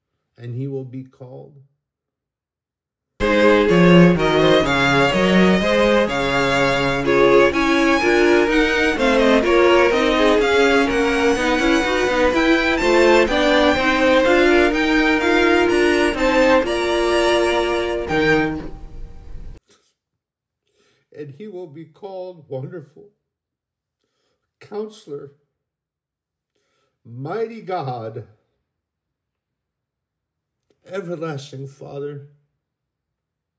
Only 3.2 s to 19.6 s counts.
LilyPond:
<<
  \new Staff \with { instrumentName = "violin" } { \time 4/4 \tempo 4 = 125 c''4 cis''4 dis''4 f''4 | dis''2 f''2 | cis''4 gis''2 fis''4 | f''8 dis''8 cis''4 dis''4 f''4 |
fis''2. g''4 | a''4 g''2 f''4 | g''4 f''4 ais''4 a''4 | ais''2. g''4 | }
  \new Staff \with { instrumentName = "violin" } { \time 4/4 gis'2 ais'8 c''8 cis''4~ | cis''4 c''4 cis''2 | gis'4 cis''4 ais'2 | c''4 ais'4. gis'4. |
ais'4 b'2. | c''4 d''4 c''4. ais'8~ | ais'2. c''4 | d''2. ais'4 | }
  \new Staff \with { instrumentName = "viola" } { \time 4/4 dis'4 f'4 fis'4 gis'4 | ais'4 gis'2. | f'4 e'4 f'4 dis'4 | c'4 f'4 dis'4 cis'4~ |
cis'4 dis'8 e'8 fis'8 dis'8 e'4 | f'4 d'4 dis'4 f'4 | dis'4 f'2 dis'4 | f'2. dis'4 | }
  \new Staff \with { instrumentName = "cello" } { \time 4/4 gis4 f4 dis4 cis4 | fis4 gis4 cis2~ | cis4 cis'4 d'4 dis'4 | a4 ais4 c'4 cis'4 |
ais4 b8 cis'8 dis'8 b8 e'4 | a4 b4 c'4 d'4 | dis'2 d'4 c'4 | ais2. dis4 | }
>>